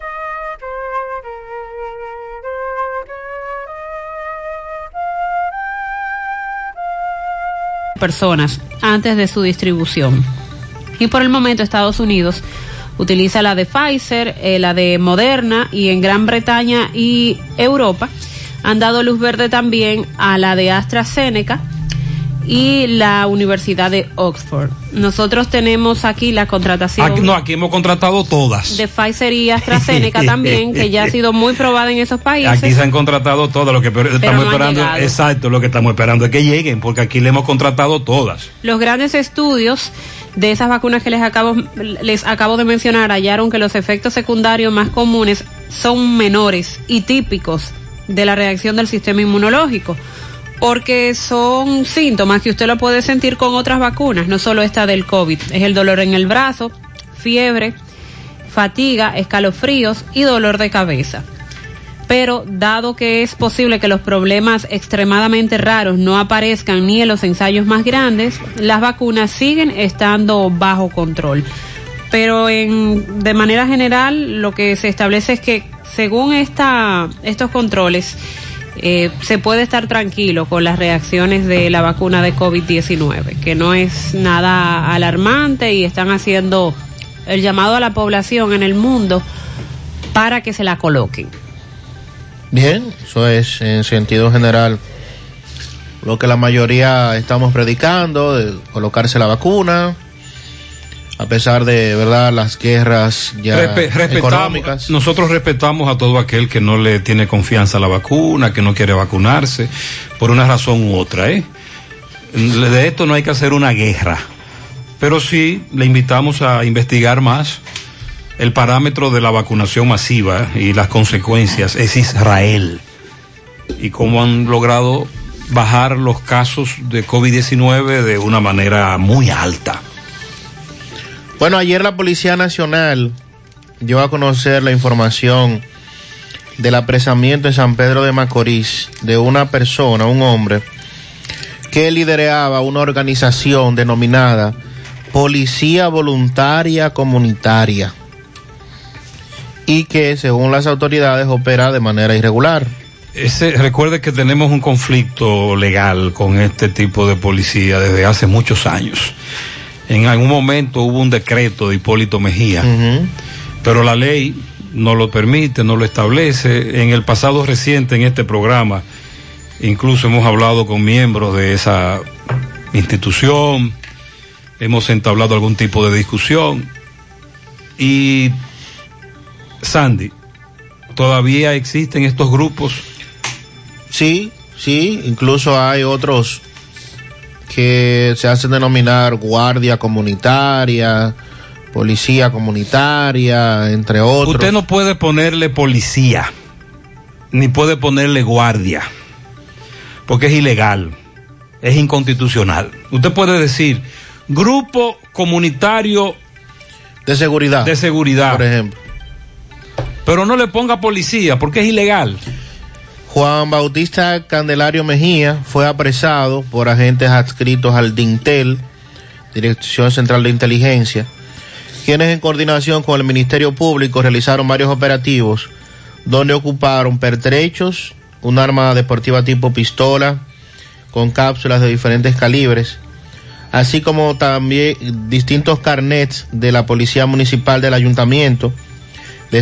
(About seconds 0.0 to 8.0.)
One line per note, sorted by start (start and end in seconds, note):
0.00 0.57 D#5
0.61 1.22 C5
1.22 2.42 A#4
2.42 3.04 C5
3.07 3.66 C#5
3.66 4.89 D#5
4.93 5.50 F5
5.50 6.73 G5
6.75 7.96 F5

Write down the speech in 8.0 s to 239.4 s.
personas antes de su distribución. Y por el momento Estados Unidos utiliza la de Pfizer, eh, la de Moderna y en Gran Bretaña y Europa han dado luz verde también a la de AstraZeneca y la Universidad de Oxford. Nosotros tenemos aquí la contratación. Aquí, no, aquí hemos contratado todas. De Pfizer y AstraZeneca también, que ya ha sido muy probada en esos países. Aquí se han contratado todas, lo que estamos no esperando, exacto, lo que estamos esperando es que lleguen, porque aquí le hemos contratado todas. Los grandes estudios de esas vacunas que les acabo, les acabo de mencionar hallaron que los efectos secundarios más comunes son menores y típicos de la reacción del sistema inmunológico, porque son síntomas que usted lo puede sentir con otras vacunas, no solo esta del COVID, es el dolor en el brazo, fiebre, fatiga, escalofríos y dolor de cabeza pero dado que es posible que los problemas extremadamente raros no aparezcan ni en los ensayos más grandes, las vacunas siguen estando bajo control. Pero en, de manera general lo que se establece es que según esta, estos controles, eh, se puede estar tranquilo con las reacciones de la vacuna de COVID-19, que no es nada alarmante y están haciendo el llamado a la población en el mundo para que se la coloquen. Bien, eso es en sentido general lo que la mayoría estamos predicando, de colocarse la vacuna, a pesar de verdad las guerras ya Respe económicas. Nosotros respetamos a todo aquel que no le tiene confianza a la vacuna, que no quiere vacunarse, por una razón u otra, ¿eh? De esto no hay que hacer una guerra, pero sí le invitamos a investigar más el parámetro de la vacunación masiva y las consecuencias es Israel y cómo han logrado bajar los casos de COVID-19 de una manera muy alta. Bueno, ayer la Policía Nacional dio a conocer la información del apresamiento en San Pedro de Macorís de una persona, un hombre, que lideraba una organización denominada Policía Voluntaria Comunitaria y que según las autoridades opera de manera irregular. Ese, recuerde que tenemos un conflicto legal con este tipo de policía desde hace muchos años. En algún momento hubo un decreto de Hipólito Mejía, pero la ley no lo permite, no lo establece. En el pasado reciente en este programa, incluso hemos hablado con miembros de esa institución, hemos entablado algún tipo de discusión y Sandy, ¿todavía existen estos grupos? Sí, sí, incluso hay otros que se hacen denominar guardia comunitaria, policía comunitaria, entre otros. Usted no puede ponerle policía, ni puede ponerle guardia, porque es ilegal, es inconstitucional. Usted puede decir grupo comunitario de seguridad. De seguridad. Por ejemplo. Pero no le ponga policía, porque es ilegal. Juan Bautista Candelario Mejía fue apresado por agentes adscritos al DINTEL, Dirección Central de Inteligencia, quienes en coordinación con el Ministerio Público realizaron varios operativos donde ocuparon pertrechos, un arma deportiva tipo pistola con cápsulas de diferentes calibres, así como también distintos carnets de la Policía Municipal del Ayuntamiento de